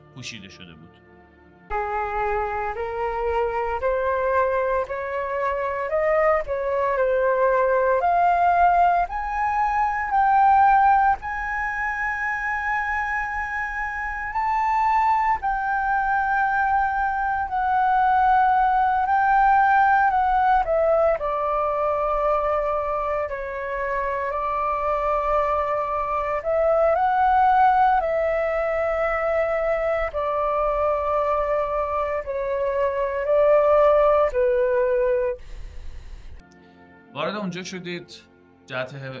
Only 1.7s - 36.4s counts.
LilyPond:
\new Staff \with { instrumentName = "flute" } { \time 4/4 \tempo 4 = 57 gis'4 ais'4 c''4 cis''4 | dis''8 cis''8 c''4 f''4 gis''4 | g''4 gis''2. | a''4 g''2 fis''4~ |
fis''8 g''4 fis''8 e''8 d''4.~ | d''8 cis''4 d''2 e''8 | fis''4 e''2 d''4~ | d''4 cis''4 d''4 b'4 | }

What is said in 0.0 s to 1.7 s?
پوشیده شده بود.